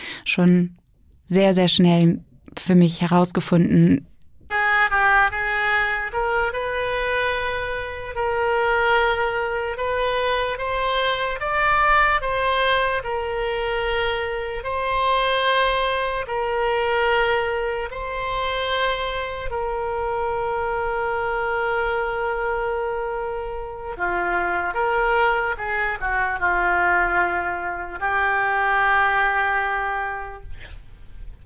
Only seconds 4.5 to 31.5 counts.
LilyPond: \new Staff \with { instrumentName = "oboe" } { \time 4/4 \tempo 4 = 74 gis'8 g'8 gis'4 ais'8 b'4.~ | b'8 ais'2 b'4 c''8~ | c''8 d''4 c''4 ais'4.~ | ais'8 c''2 ais'4.~ |
ais'8 c''2 ais'4.~ | ais'1 | f'4 ais'4 gis'8 fis'8 f'4~ | f'4 g'2. | }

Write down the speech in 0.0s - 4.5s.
schon sehr, sehr schnell für mich herausgefunden,